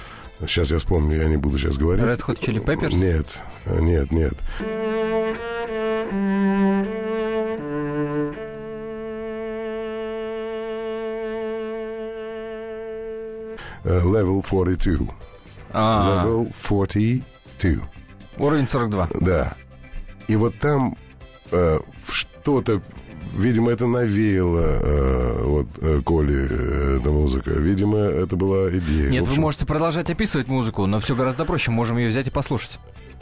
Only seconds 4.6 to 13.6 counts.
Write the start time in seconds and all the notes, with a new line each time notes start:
4.60 A3
5.35 A#3
5.67 A3
6.10 G3
6.84 A3
7.58 D3
8.35 A3